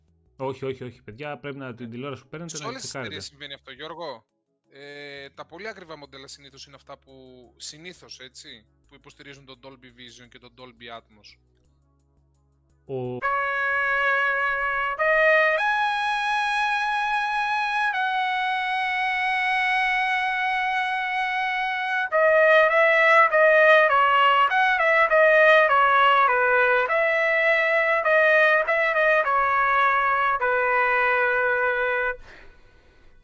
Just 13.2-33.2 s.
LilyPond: \new Staff \with { instrumentName = "trumpet" } { \time 4/4 \tempo 4 = 101 cis''2. dis''4 | gis''1 | fis''1~ | fis''2. dis''4 |
e''4 dis''4 cis''4 fis''8 e''8 | dis''4 cis''4 b'4 e''4~ | e''4 dis''4 e''8 dis''8 cis''4~ | cis''4 b'2. | }